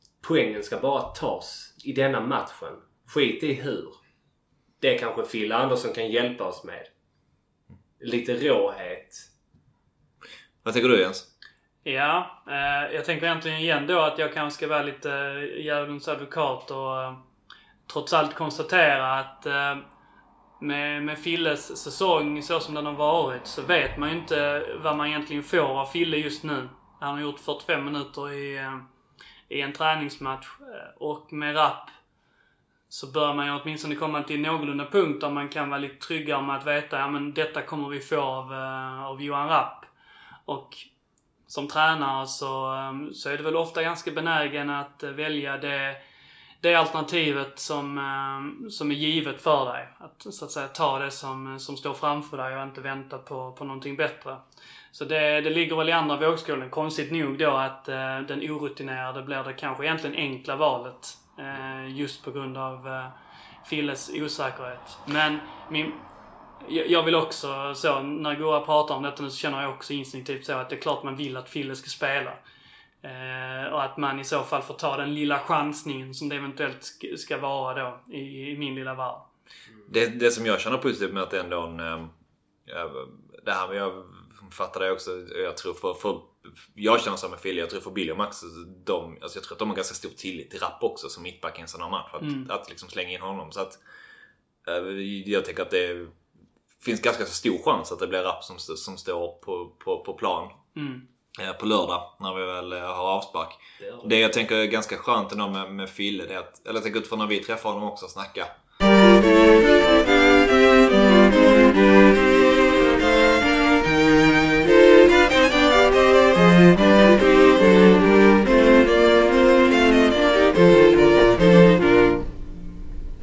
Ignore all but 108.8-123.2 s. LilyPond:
<<
  \new Staff \with { instrumentName = "violin" } { \time 4/4 \tempo 4 = 143 d''4 cis''4 d''4 f''4 | e''4 d''4 c''4 b'4 | c''2 f''2 | g''2 c''4 f''8 g''16 gis''16 |
g''8 f''8 dis''8 d''8 dis''4 d''4 | c''2 ais'4 c''4 | d''4 c''4 f''8 dis''8 d''4 | c''4 d''4 c''4 ais'4 | }
  \new Staff \with { instrumentName = "violin" } { \time 4/4 ais'4 a'2 g'4~ | g'4. f'8 dis'8 f'8 g'4~ | g'2 c''4 ais'4~ | ais'2 a'4 b'8 c''8 |
d''4 c''2 b'4 | g'4 a'4 g'4 f'4~ | f'2.~ f'8 g'8 | a'4 ais'4 a'4 f'4 | }
  \new Staff \with { instrumentName = "viola" } { \time 4/4 g'8 f'8 e'4 f'8 e'8 d'4 | c'4 b4 c'4 d'4 | dis'2. d'4 | dis'2 f'4. dis'8 |
d'8 g'4. gis'8 f'8 d'8 dis'16 f'16 | dis'4 d'2 c'4 | ais4 c'2 d'8 dis'8 | f'2 dis'16 d'16 dis'8 d'4 | }
  \new Staff \with { instrumentName = "cello" } { \time 4/4 g4 a4 d'8 c'8 b4 | c'4 g4 gis4 g4 | c'4. ais8 a4 ais4 | dis2 dis'4 d'8 c'8 |
b4 c'4 f4 g4 | c'4 fis4 g4 a4 | ais2 a4 ais4 | f8 dis8 d8 ais,8 f4 ais,4 | }
>>